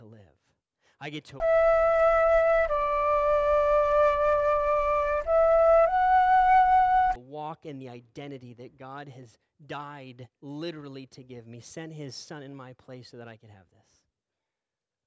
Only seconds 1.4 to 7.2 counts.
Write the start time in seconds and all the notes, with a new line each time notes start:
1.40 E5
2.68 D5
5.25 E5
5.86 F#5